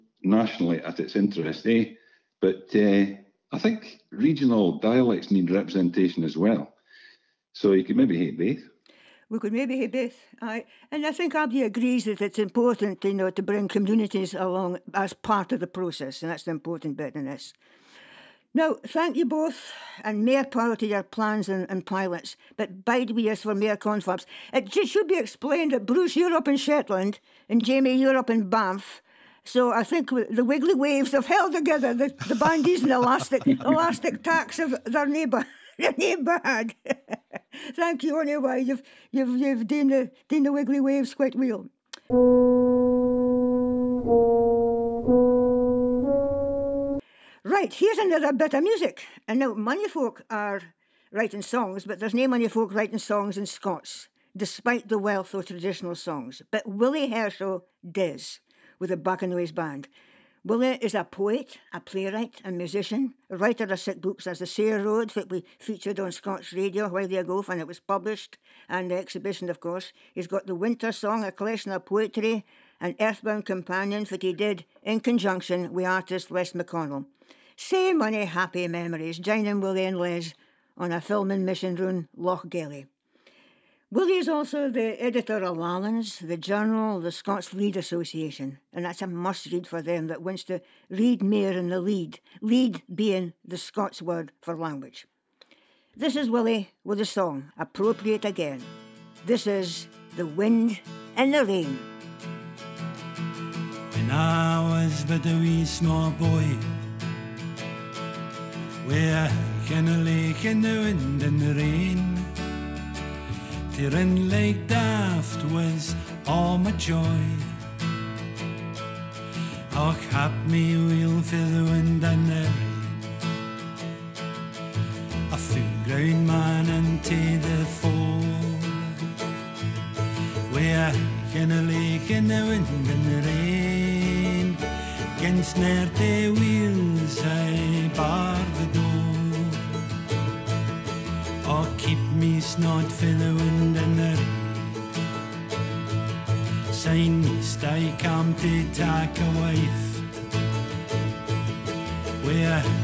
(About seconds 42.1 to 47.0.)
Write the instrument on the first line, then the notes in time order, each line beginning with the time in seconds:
tuba
42.10 B3
44.07 A#3
45.06 B3
46.02 C#4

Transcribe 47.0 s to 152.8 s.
Right, here's another bit of music. And now money folk are writing songs, but there's no many folk writing songs in Scots, despite the wealth of traditional songs. But Willie Hershaw does, with the Bacchanoughs Band. Willie is a poet, a playwright, and musician, writer of sick books as The Sayre Road, that we featured on Scots radio a while ago and it was published, and the exhibition, of course. He's got The Winter Song, a collection of poetry, and Earthbound Companion that he did in conjunction with artist Les McConnell. Say many happy memories, joining Willie and Les on a filming mission round Loch Gelly. Willie is also the editor of Lallans, the journal of the Scots Leid Association, and that's a must read for them that wants to read more in the leid, leid being the Scots word for language. This is Willie with a song, appropriate again. This is The Wind and the Rain. When I was but a wee small boy, where can a lake in the wind and the rain, tearing like daft was all my joy. Och, hap me wheel for the wind and the rain. A full ground man into the fold. Where can a lake in the wind and the rain? Gensner de wils ei the door. O keep me snod for the wind and the rain Sein mist ei cam te tak a wife Where